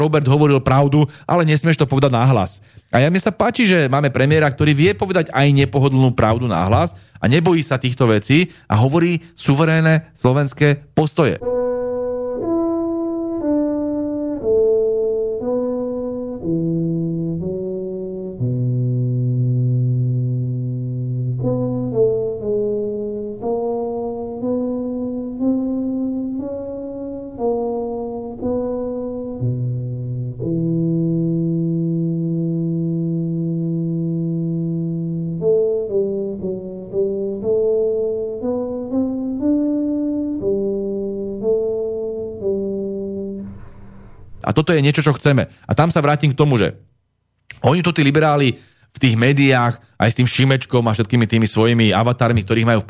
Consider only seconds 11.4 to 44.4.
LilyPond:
\new Staff \with { instrumentName = "tuba" } { \time 4/4 \tempo 4 = 60 b4 e'4 d'4 a4 | b4 e4 fis4 b,4~ | b,2 b8 a8 gis4 | ais4 b4 c'4 cis'4 |
ais4 b4 b,4 e4~ | e1 | a8 g8 fis8 g8 a4 b8 c'8 | d'4 g4 a4 g4 | }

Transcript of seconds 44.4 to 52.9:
A toto je niečo, čo chceme. A tam sa vrátim k tomu, že oni to tí liberáli v tých médiách, aj s tým Šimečkom a všetkými tými svojimi avatarmi, ktorých majú v